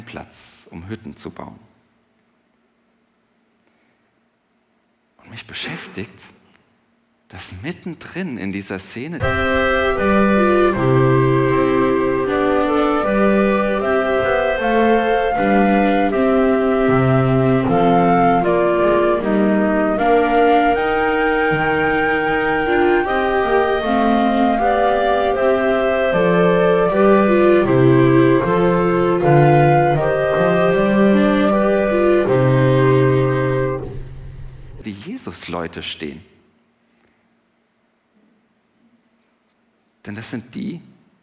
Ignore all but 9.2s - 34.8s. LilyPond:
<<
  \new Staff \with { instrumentName = "flute" } { \time 4/4 \tempo 4 = 78 e''4 d''4 c''2 | d''2 e''4 f''4~ | f''4 e''2 f''4 | d''4 dis''4 f''4 g''4~ |
g''2. f''4~ | f''4 e''4 d''2 | c''2 f''4 dis''4 | d''2 c''2 | }
  \new Staff \with { instrumentName = "clarinet" } { \time 4/4 c''4 b'4 g'2~ | g'8 a'8 b'4 c''2 | b'4 g'2 a'4 | f'4 dis'4 ais'2~ |
ais'2 dis''2 | d''4 c''2 b'4 | g'4 a'4 b'4 c''4~ | c''4 b'4 g'2 | }
  \new Staff \with { instrumentName = "viola" } { \time 4/4 g'4. f'8 e'2 | d'4 g'2 a'4 | d'4 c'2. | ais2 d'4 dis'4~ |
dis'4. f'8 g'4 c'4 | g'2 a'4 g'8 f'8 | e'4 f'2 g'4~ | g'8 d'8 g'8 f'8 dis'2 | }
  \new Staff \with { instrumentName = "double bass" } { \time 4/4 c'4 g4 c4 c'4 | b4 g4 c'8 b8 a4 | g4 c'4 c4 f4 | ais8 gis8 g4 ais4 dis'4 |
dis4 dis'8 d'8 c'8 ais8 a4 | b4 c'4 f4 g4 | c4 f4 d4 dis8 f8 | g2 c2 | }
>>